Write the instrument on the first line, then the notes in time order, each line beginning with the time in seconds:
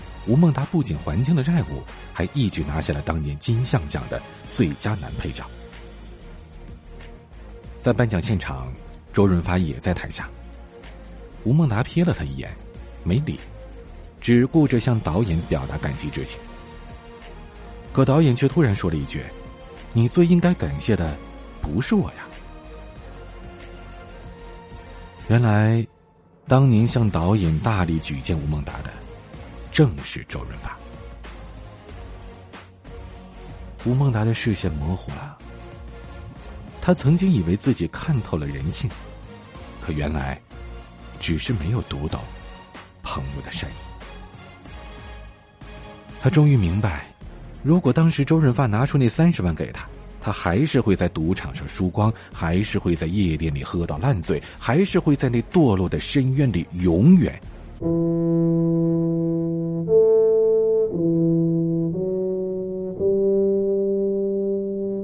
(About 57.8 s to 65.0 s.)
tuba
57.80 E3
59.86 A3
60.92 E3
61.92 F#3
62.99 G3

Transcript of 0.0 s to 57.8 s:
吴孟达不仅还清了债务，还一举拿下了当年金像奖的最佳男配角。在颁奖现场，周润发也在台下。吴孟达瞥了他一眼，没理，只顾着向导演表达感激之情。可导演却突然说了一句：“你最应该感谢的，不是我呀。”原来，当年向导演大力举荐吴孟达的，正是周润发。吴孟达的视线模糊了，他曾经以为自己看透了人性，可原来，只是没有读懂朋友的善意。他终于明白，如果当时周润发拿出那三十万给他。他还是会在赌场上输光，还是会在夜店里喝到烂醉，还是会在那堕落的深渊里永远